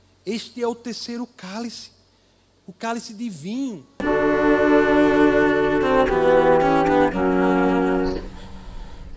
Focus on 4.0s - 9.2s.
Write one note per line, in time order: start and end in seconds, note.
4.00 6.09 D3
4.00 5.81 D4
4.00 6.62 F#4
4.00 6.06 A4
5.81 6.07 C4
6.06 7.12 E3
6.06 6.61 B3
6.06 7.10 G4
6.61 6.86 C#4
6.61 6.83 E4
6.83 7.12 B3
6.83 7.09 D4
7.12 8.15 F#3
7.12 8.15 A#3
7.12 8.16 C#4
7.12 8.17 F#4